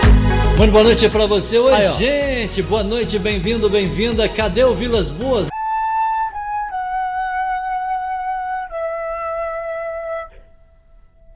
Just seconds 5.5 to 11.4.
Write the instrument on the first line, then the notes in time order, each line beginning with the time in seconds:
flute
5.50 A5
6.32 G#5
6.70 F#5
8.69 E5